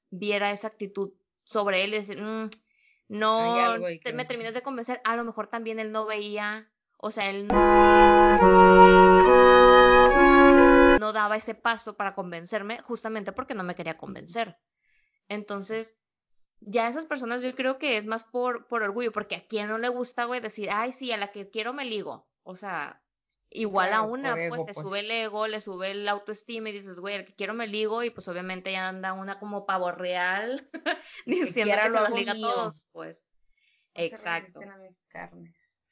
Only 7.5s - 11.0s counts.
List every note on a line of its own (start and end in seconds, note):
7.50 8.37 G#3
7.50 8.39 F4
7.50 8.38 B4
7.50 8.40 G#5
8.38 9.23 F#3
8.38 10.13 F#4
8.38 9.23 A#4
8.38 9.26 A#5
9.23 10.10 B3
9.23 10.09 D#5
9.23 10.98 G#5
10.09 10.98 C#4
10.09 10.98 F4
10.09 10.53 C#5
10.56 10.98 B4